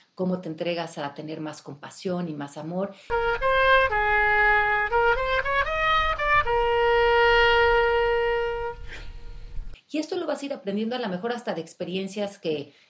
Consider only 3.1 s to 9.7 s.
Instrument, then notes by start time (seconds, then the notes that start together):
oboe
3.10 A#4
3.41 C5
3.90 G#4
4.90 A#4
5.16 C5
5.44 C#5
5.64 D#5
6.18 D5
6.45 A#4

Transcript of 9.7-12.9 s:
Y esto lo vas a ir aprendiendo a lo mejor hasta de experiencias que